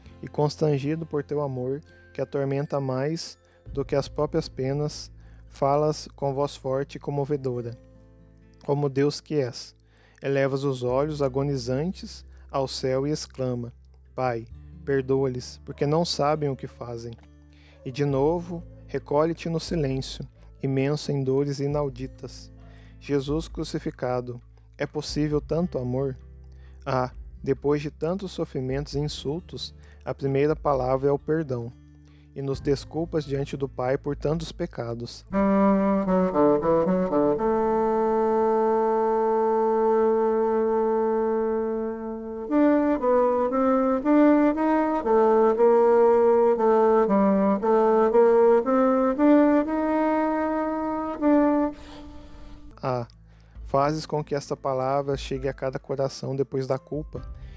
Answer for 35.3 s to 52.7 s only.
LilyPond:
\new Staff \with { instrumentName = "bassoon" } { \time 4/4 \tempo 4 = 117 g4. fis8 d8 e8 fis8 d8 | a1~ | a1~ | a2 d'4 b4 |
c'4 d'4 dis'4 a4 | ais2 a4 g4 | a4 ais4 c'4 d'4 | dis'2. d'4 | }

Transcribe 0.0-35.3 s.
E constrangido por teu amor, que atormenta mais do que as próprias penas, falas com voz forte e comovedora. Como Deus que és, elevas os olhos agonizantes ao céu e exclama: Pai, perdoa-lhes, porque não sabem o que fazem. E de novo, recolhe-te no silêncio, imenso em dores inauditas. Jesus crucificado, é possível tanto amor? Ah, depois de tantos sofrimentos e insultos, a primeira palavra é o perdão. E nos desculpas diante do Pai por tantos pecados.